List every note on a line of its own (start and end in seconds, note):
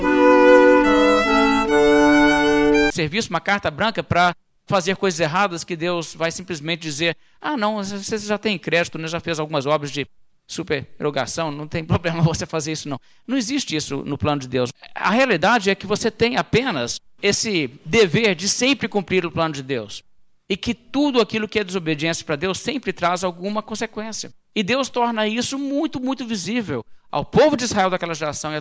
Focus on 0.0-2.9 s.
0.00 0.84 B3
0.00 1.22 D4
0.00 0.82 F#4
0.00 0.83 B4
0.82 1.24 G#3
0.82 1.24 B4
0.82 1.67 E5
1.22 1.66 A3
1.22 1.64 C#4
1.22 2.90 A4
1.66 2.90 D3
1.66 2.90 D4
1.66 2.71 F#5
2.73 2.90 G5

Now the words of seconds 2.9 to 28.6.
serviço, uma carta branca para fazer coisas erradas que Deus vai simplesmente dizer: ah, não, você já tem crédito, né, já fez algumas obras de supererogação, não tem problema você fazer isso não. Não existe isso no plano de Deus. A realidade é que você tem apenas esse dever de sempre cumprir o plano de Deus. E que tudo aquilo que é desobediência para Deus sempre traz alguma consequência. E Deus torna isso muito, muito visível ao povo de Israel daquela geração e a